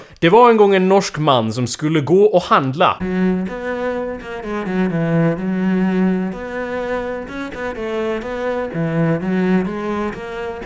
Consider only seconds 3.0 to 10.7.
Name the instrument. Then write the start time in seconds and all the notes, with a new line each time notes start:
cello
3.00 F#3
3.48 B3
4.20 A#3
4.43 G#3
4.66 F#3
4.90 E3
5.37 F#3
6.32 B3
7.27 C#4
7.54 B3
7.75 A3
8.22 B3
8.73 E3
9.20 F#3
9.65 G#3
10.13 A#3